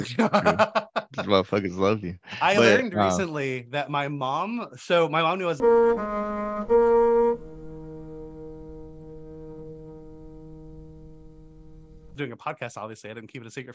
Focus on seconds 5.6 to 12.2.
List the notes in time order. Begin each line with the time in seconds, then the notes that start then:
5.60 A#3
5.95 G#3
6.68 A#3
7.34 D#3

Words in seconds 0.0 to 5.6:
true. These motherfuckers love you. I But, learned um, recently that my mom, so my mom knew I was